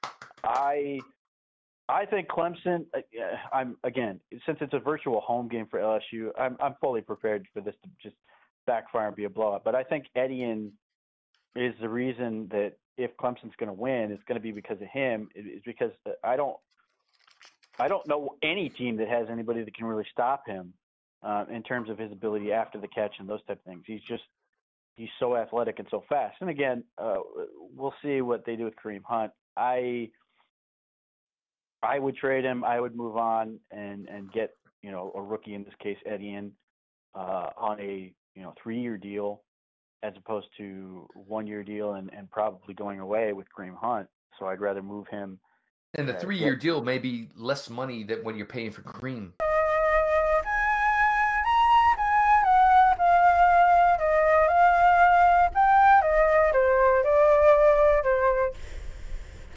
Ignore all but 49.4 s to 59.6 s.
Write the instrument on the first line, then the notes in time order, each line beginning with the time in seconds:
flute
49.40 D#5
50.44 G#5
51.44 A#5
51.97 G#5
52.43 F#5
52.98 F5
53.98 D#5
54.48 F5
55.54 G5
56.01 D#5
56.52 C5
57.03 D5
58.03 C5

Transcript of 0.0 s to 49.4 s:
I I think Clemson. Uh, I'm again since it's a virtual home game for LSU. I'm I'm fully prepared for this to just backfire and be a blowout. But I think Etienne is the reason that if Clemson's going to win, it's going to be because of him. It's because I don't I don't know any team that has anybody that can really stop him uh, in terms of his ability after the catch and those type of things. He's just he's so athletic and so fast. And again, uh, we'll see what they do with Kareem Hunt. I I would trade him. I would move on and and get you know a rookie in this case Etienne uh, on a you know three year deal as opposed to one year deal and and probably going away with Kareem Hunt. So I'd rather move him and the three year deal may be less money than when you're paying for Kareem